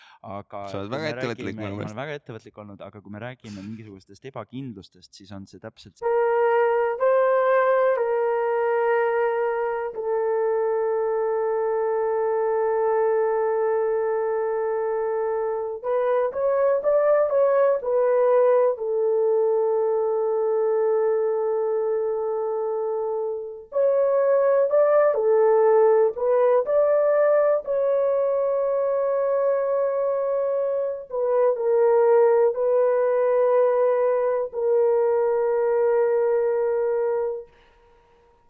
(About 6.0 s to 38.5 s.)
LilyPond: \new Staff \with { instrumentName = "horn" } { \time 4/4 \tempo 4 = 61 ais'4 c''4 ais'2 | a'1~ | a'2 b'8 cis''8 d''8 cis''8 | b'4 a'2.~ |
a'2 cis''4 d''8 a'8~ | a'8 b'8 d''4 cis''2~ | cis''4. b'8 ais'4 b'4~ | b'4 ais'2. | }